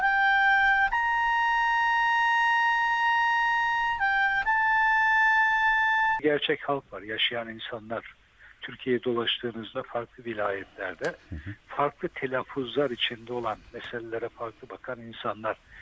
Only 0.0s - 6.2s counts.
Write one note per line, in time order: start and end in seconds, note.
0.00 0.88 G5
0.90 3.99 A#5
3.99 4.43 G5
4.44 6.19 A5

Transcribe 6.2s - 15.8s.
gerçek halk var. Yaşayan insanlar Türkiye'ye dolaştığınızda farklı vilayetlerde hı hı. farklı telaffuzlar içinde olan meselelere farklı bakan insanlar,